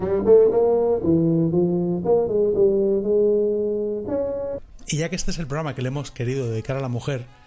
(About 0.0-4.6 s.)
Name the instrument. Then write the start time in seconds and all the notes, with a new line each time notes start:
tuba
0.00 G3
0.25 A3
0.51 A#3
1.03 E3
1.51 F3
2.05 A#3
2.28 G#3
2.54 G3
3.02 G#3
4.07 C#4